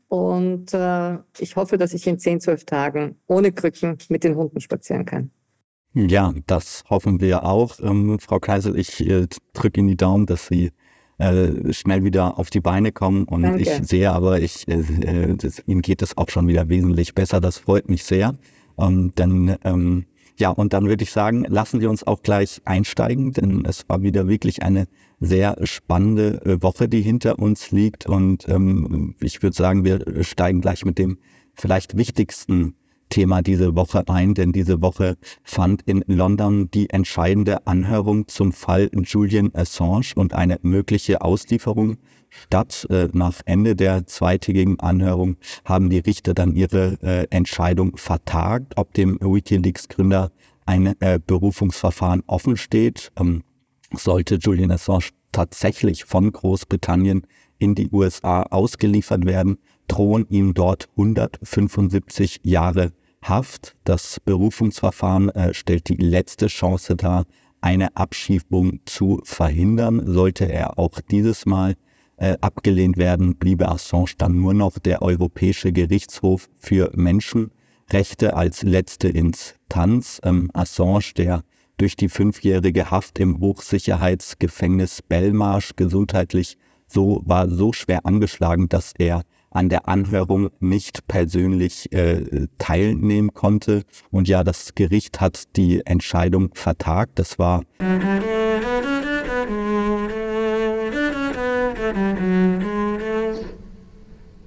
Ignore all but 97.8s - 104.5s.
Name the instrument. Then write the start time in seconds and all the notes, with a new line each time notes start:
cello
97.80 F#3
98.02 G3
98.21 A3
98.62 B3
98.83 C#4
99.03 D4
99.27 B3
99.47 G#3
100.09 A3
100.92 D4
101.13 C#4
101.34 B3
101.77 A3
101.94 G3
102.19 F#3
102.62 G#3
102.99 A3